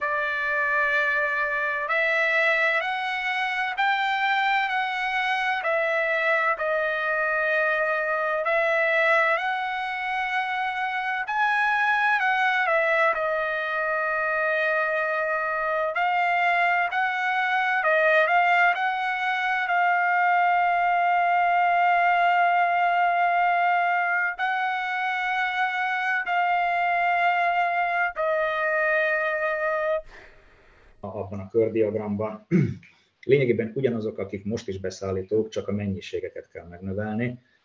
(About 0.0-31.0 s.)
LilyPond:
\new Staff \with { instrumentName = "trumpet" } { \time 4/4 \tempo 4 = 64 d''2 e''4 fis''4 | g''4 fis''4 e''4 dis''4~ | dis''4 e''4 fis''2 | gis''4 fis''8 e''8 dis''2~ |
dis''4 f''4 fis''4 dis''8 f''8 | fis''4 f''2.~ | f''2 fis''2 | f''2 dis''2 | }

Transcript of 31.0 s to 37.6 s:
abban a kördiagramban. Lényegében ugyanazok, akik most is beszállítók, csak a mennyiségeket kell megnövelni,